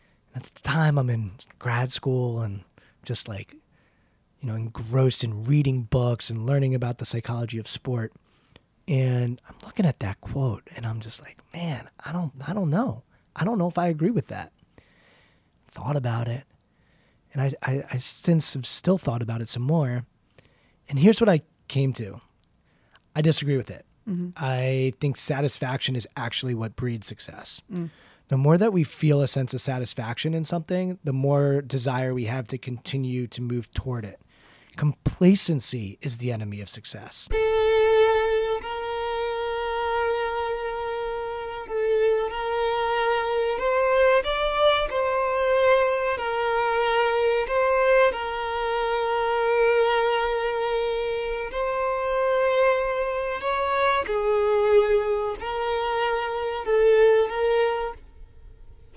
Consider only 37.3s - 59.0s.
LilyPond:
\new Staff \with { instrumentName = "violin" } { \time 4/4 \tempo 4 = 93 a'2 ais'2~ | ais'2~ ais'8. a'4 ais'16~ | ais'4.~ ais'16 c''4 d''4 c''16~ | c''4.~ c''16 ais'2 c''16~ |
c''8. ais'2.~ ais'16~ | ais'2 c''2~ | c''4 cis''4 gis'2 | ais'2 a'4 ais'4 | }